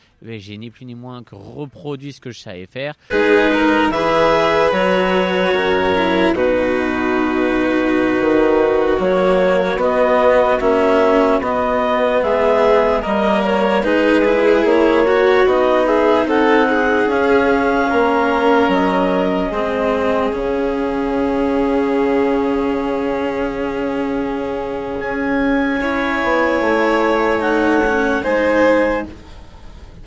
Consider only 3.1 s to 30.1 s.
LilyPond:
<<
  \new Staff \with { instrumentName = "clarinet" } { \time 4/4 \tempo 4 = 74 b'4 e''4 cis''2 | b'2.~ b'16 cis''8.~ | cis''16 dis''4 e''4 dis''4 e''8.~ | e''16 dis''8 cis''8 b'4 cis''4 dis''8 e''16~ |
e''16 fis''4 f''2 dis''8.~ | dis''4~ dis''16 f''2~ f''8.~ | f''2. gis''4~ | gis''2 fis''4 gis''4 | }
  \new Staff \with { instrumentName = "violin" } { \time 4/4 gis'8 ais'8 b'2 ais'4 | fis'1~ | fis'2.~ fis'16 gis'8.~ | gis'16 ais'4 gis'4. fis'4 gis'16~ |
gis'16 a'8 gis'4. ais'4.~ ais'16~ | ais'16 gis'2.~ gis'8.~ | gis'1 | cis''2. c''4 | }
  \new Staff \with { instrumentName = "cello" } { \time 4/4 dis'4 gis'4 fis'4. e'8 | dis'2.~ dis'16 ais8.~ | ais16 b4 cis'4 b4.~ b16~ | b16 ais4 dis'8 e'4 fis'8 dis'8.~ |
dis'4~ dis'16 cis'2~ cis'8.~ | cis'16 c'4 cis'2~ cis'8.~ | cis'1 | e'2 dis'8 cis'8 dis'4 | }
  \new Staff \with { instrumentName = "bassoon" } { \time 4/4 gis4 e4 fis4 fis,4 | b,2~ b,16 dis4 fis8.~ | fis16 b4 ais4 b4 gis8.~ | gis16 g4 gis4 ais4 b8.~ |
b16 c'4 cis'4 ais4 fis8.~ | fis16 gis4 cis2~ cis8.~ | cis2. cis'4~ | cis'8 b8 a2 gis4 | }
>>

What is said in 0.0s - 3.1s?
ben, j'ai ni plus ni moins que reproduit ce que je savais faire,